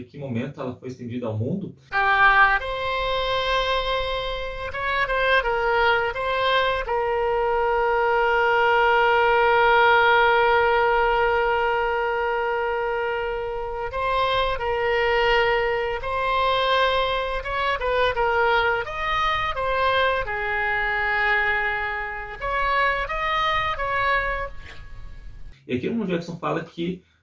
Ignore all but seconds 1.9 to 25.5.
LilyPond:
\new Staff \with { instrumentName = "oboe" } { \time 4/4 \tempo 4 = 85 g'4 c''2. | cis''8 c''8 ais'4 c''4 ais'4~ | ais'1~ | ais'1~ |
ais'4 c''4 ais'2 | c''2 cis''8 b'8 ais'4 | dis''4 c''4 gis'2~ | gis'4 cis''4 dis''4 cis''4 | }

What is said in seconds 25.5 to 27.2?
E aqui o Jackson fala que